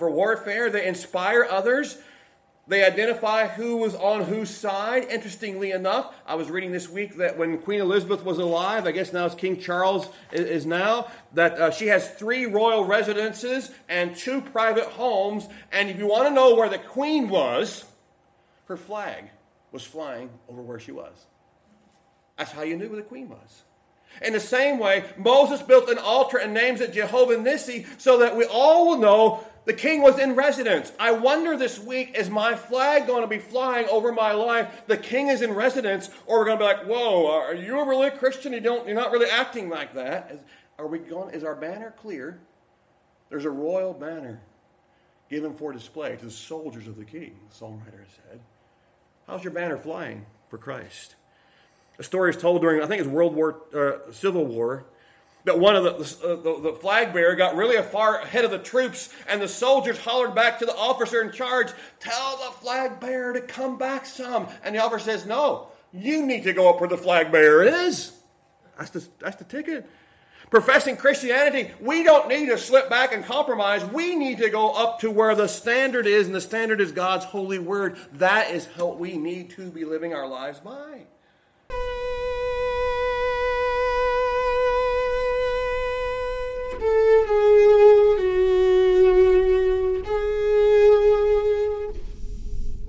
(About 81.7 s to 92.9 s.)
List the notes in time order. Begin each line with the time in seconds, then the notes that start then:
81.70 B4
86.80 A4
87.26 G#4
88.17 F#4
90.04 G#4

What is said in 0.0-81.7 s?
for warfare. They inspire others. They identify who was on whose side. Interestingly enough, I was reading this week that when Queen Elizabeth was alive, I guess now it's King Charles is now, that uh, she has three royal residences and two private homes. And if you want to know where the Queen was, her flag was flying over where she was. That's how you knew where the Queen was. In the same way, Moses built an altar and names it Jehovah Nissi so that we all will know the king was in residence. I wonder this week, is my flag going to be flying over my life? The king is in residence, or we're going to be like, whoa, are you a really Christian? You don't, you're not really acting like that. Is, are we going, is our banner clear? There's a royal banner given for display to the soldiers of the king, the songwriter said. How's your banner flying for Christ? A story is told during, I think it's World War, uh, Civil War, that one of the, the, the, flag bearer got really far ahead of the troops, and the soldiers hollered back to the officer in charge, Tell the flag bearer to come back some. And the officer says, No, you need to go up where the flag bearer is. That's the, that's the ticket. Professing Christianity, we don't need to slip back and compromise. We need to go up to where the standard is, and the standard is God's holy word. That is what we need to be living our lives by.